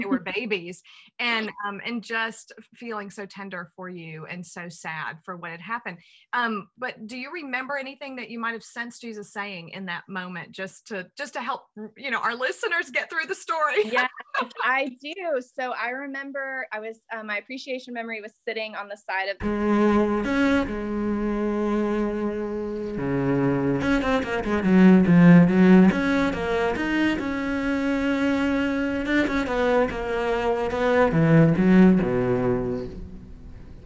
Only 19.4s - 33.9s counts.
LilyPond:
\new Staff \with { instrumentName = "cello" } { \time 4/4 \tempo 4 = 143 gis2 cis'4 gis4~ | gis1~ | gis8 cis2 cis'8 c'8 ais8 | gis8 fis4 f4 fis4 cis'8~ |
cis'8 ais4 dis'4 cis'4.~ | cis'2. d'8 cis'8 | b4 ais2 b4 | e4 fis4 b,2 | }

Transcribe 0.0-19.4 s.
they were babies and um, and just feeling so tender for you and so sad for what had happened. Um, but do you remember anything that you might have sensed jesus saying in that moment just to just to help you know our listeners get through the story? Yes i do. So i remember i was uh, my appreciation memory was sitting on the side of